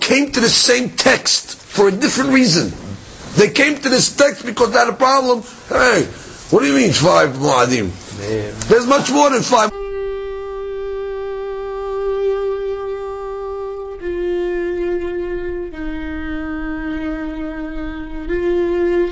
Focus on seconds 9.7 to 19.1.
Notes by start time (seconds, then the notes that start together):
9.70 G4
14.00 F4
15.71 D#4
18.28 F4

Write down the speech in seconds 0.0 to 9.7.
came to the same text for a different reason. They came to this text because they had a problem. Hey, what do you mean five mu'adim? There's much more than five